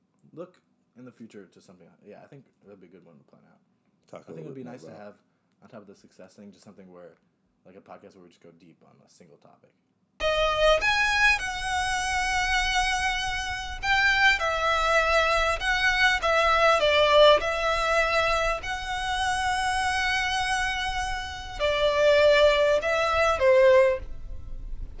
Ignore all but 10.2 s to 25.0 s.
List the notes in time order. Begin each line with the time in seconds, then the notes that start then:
10.20 D#5
10.81 G#5
11.38 F#5
13.82 G5
14.39 E5
15.60 F#5
16.22 E5
16.79 D5
17.40 E5
18.62 F#5
21.59 D5
22.82 E5
23.39 C5